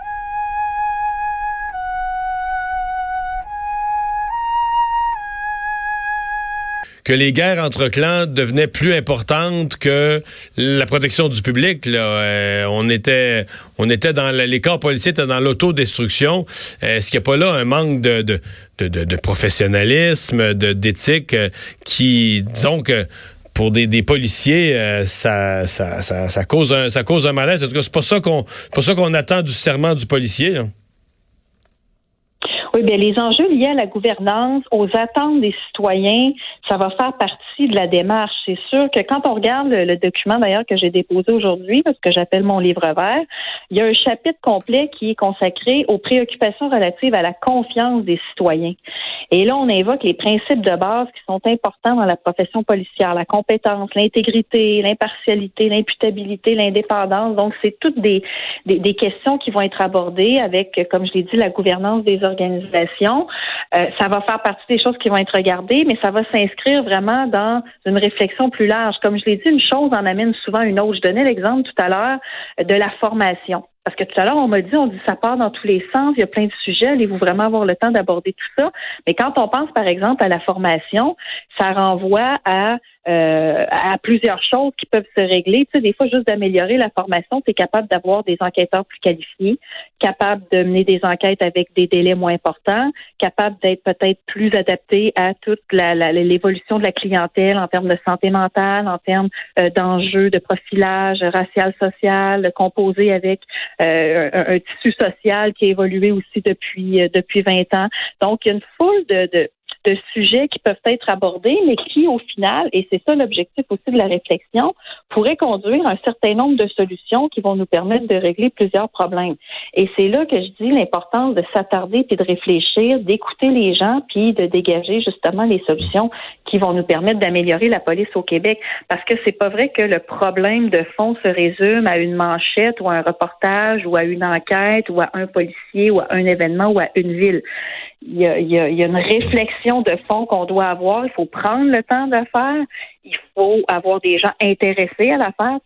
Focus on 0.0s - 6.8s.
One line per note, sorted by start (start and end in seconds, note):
0.00 1.71 G#5
1.71 3.42 F#5
3.44 4.29 G#5
4.29 5.14 A#5
5.14 6.83 G#5